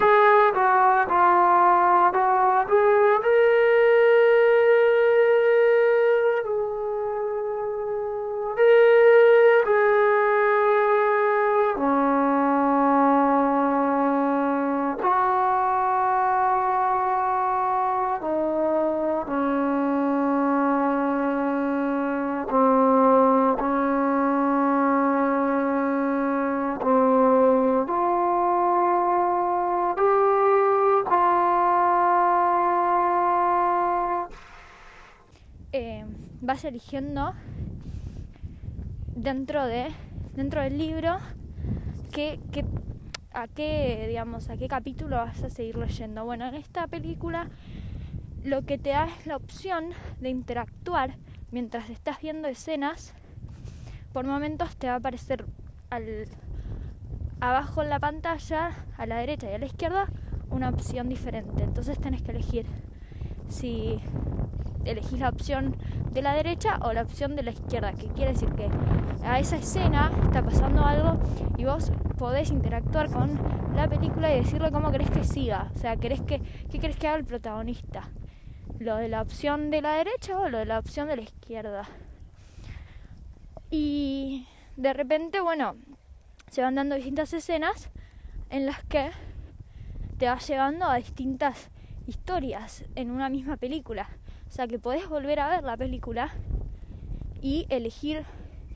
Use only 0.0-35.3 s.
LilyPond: \new Staff \with { instrumentName = "trombone" } { \time 4/4 \tempo 4 = 56 gis'8 fis'8 f'4 fis'8 gis'8 ais'4~ | ais'2 gis'2 | ais'4 gis'2 cis'4~ | cis'2 fis'2~ |
fis'4 dis'4 cis'2~ | cis'4 c'4 cis'2~ | cis'4 c'4 f'2 | g'4 f'2. | }